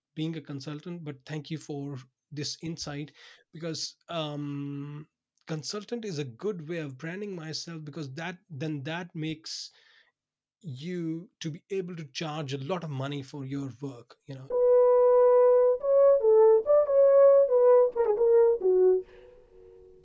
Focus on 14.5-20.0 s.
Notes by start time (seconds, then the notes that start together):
14.50 B4
15.80 C#5
16.20 A4
16.65 D5
16.86 C#5
17.48 B4
17.95 A#4
18.05 G#4
18.17 A#4
18.60 F#4